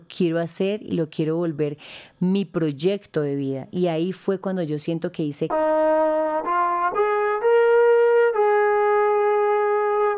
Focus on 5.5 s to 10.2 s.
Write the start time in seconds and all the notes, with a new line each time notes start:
5.50 D#4
6.45 F4
6.94 G#4
7.41 A#4
8.33 G#4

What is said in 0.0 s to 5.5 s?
quiero hacer y lo quiero volver mi proyecto de vida. Y ahí fue cuando yo siento que hice